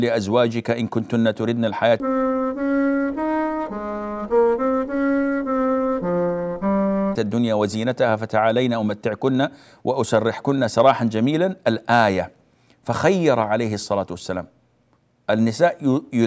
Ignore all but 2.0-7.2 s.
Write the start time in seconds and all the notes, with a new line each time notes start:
2.00 C4
2.54 C#4
3.15 D#4
3.69 G#3
4.29 A#3
4.57 C4
4.86 C#4
5.44 C4
6.00 F3
6.60 G3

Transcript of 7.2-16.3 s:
الدنيا وزينتها فتعالين أمتعكن وأسرحكن سراحا جميلا. الآية فخير عليه الصلاة والسلام. النساء